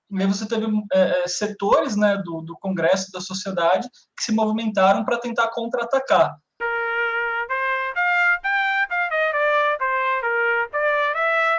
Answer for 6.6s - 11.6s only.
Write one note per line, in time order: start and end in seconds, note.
6.60 7.48 A#4
7.48 7.94 C5
7.95 8.40 F5
8.43 8.88 G5
8.90 9.10 F5
9.10 9.32 D#5
9.32 9.78 D5
9.80 10.22 C5
10.22 10.67 A#4
10.72 11.14 D5
11.14 11.58 E5